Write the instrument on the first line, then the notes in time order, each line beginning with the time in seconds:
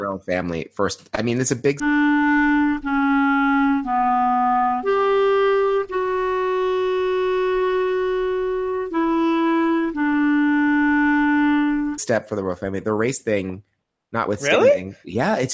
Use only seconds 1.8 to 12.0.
clarinet
1.80 D4
2.83 C#4
3.83 B3
4.83 G4
5.89 F#4
8.90 E4
9.93 D4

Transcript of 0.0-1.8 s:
royal family. First, I mean, it's a big